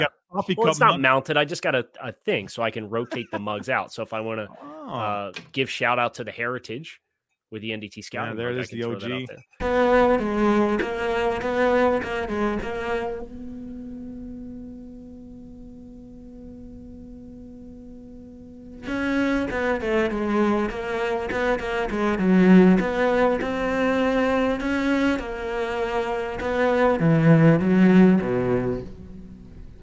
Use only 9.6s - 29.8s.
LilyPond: \new Staff \with { instrumentName = "cello" } { \time 4/4 \tempo 4 = 100 b4 gis4 ais4 b4 | ais8 gis8 ais4 b2~ | b1~ | b2.~ b8 cis'8~ |
cis'8 b8 a8 gis4 ais4 b8 | ais8 gis8 fis4 b4 c'4~ | c'4 cis'4 ais2 | b4 e4 fis4 b,4 | }